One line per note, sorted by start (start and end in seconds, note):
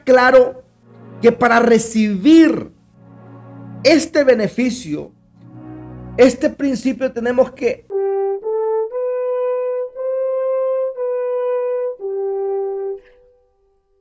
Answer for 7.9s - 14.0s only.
7.90 8.41 G4
8.42 8.90 A4
8.90 9.92 B4
9.95 10.96 C5
10.96 11.97 B4
11.99 13.01 G4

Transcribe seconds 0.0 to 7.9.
claro que para recibir este beneficio, este principio tenemos que